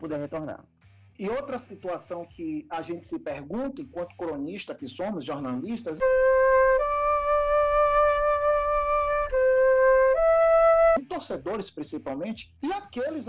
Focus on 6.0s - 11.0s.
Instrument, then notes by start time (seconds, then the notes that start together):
flute
6.00 C5
6.78 D5
9.31 C5
10.14 E5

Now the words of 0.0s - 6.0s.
puder retornar. E outra situação que a gente se pergunta, enquanto cronista que somos, jornalistas